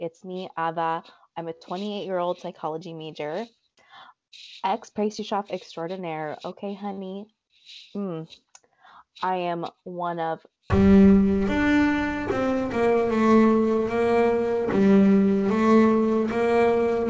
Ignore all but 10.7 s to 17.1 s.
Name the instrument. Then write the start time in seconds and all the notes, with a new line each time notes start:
double bass
10.70 G3
11.47 D4
12.30 C4
12.72 A#3
13.10 A3
13.89 A#3
14.71 G3
15.50 A3
16.30 A#3